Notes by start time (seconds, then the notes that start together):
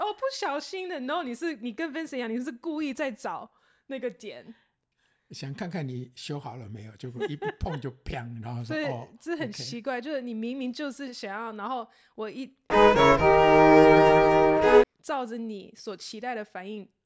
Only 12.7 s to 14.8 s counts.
12.70 G#3 D#4 G#4 B4
12.91 C#3 E4 A#4 C#5
13.17 D#3 D#4 G4 A#4
14.61 B3 G#4